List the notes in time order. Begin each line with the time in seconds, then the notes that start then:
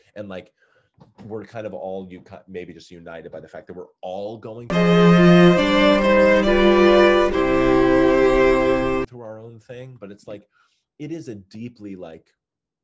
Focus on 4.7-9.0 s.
4.70 F3 G#4 C5 D#5
5.17 F4
5.57 G3 D4 D5
6.02 D#4 C5
6.42 F4 B4 D5
7.31 C3 E4 G4 C5